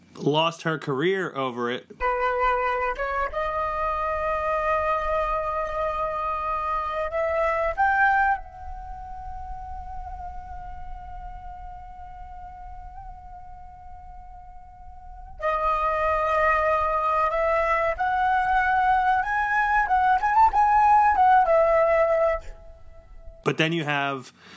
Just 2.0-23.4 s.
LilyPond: \new Staff \with { instrumentName = "flute" } { \time 4/4 \tempo 4 = 94 b'4. cis''8 dis''2~ | dis''1 | e''4 g''4 fis''2~ | fis''1~ |
fis''1~ | fis''4 dis''2. | e''4 fis''2 gis''4 | fis''8 gis''16 a''16 gis''4 fis''8 e''4. | }